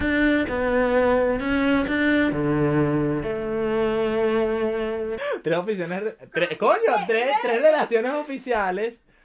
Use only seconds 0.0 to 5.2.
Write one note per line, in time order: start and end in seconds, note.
0.00 0.46 D4
0.48 1.40 B3
1.40 1.86 C#4
1.87 2.32 D4
2.32 3.22 D3
3.22 5.18 A3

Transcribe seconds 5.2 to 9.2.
tres oficiales, re- tres, coño, tres, tres relaciones oficiales.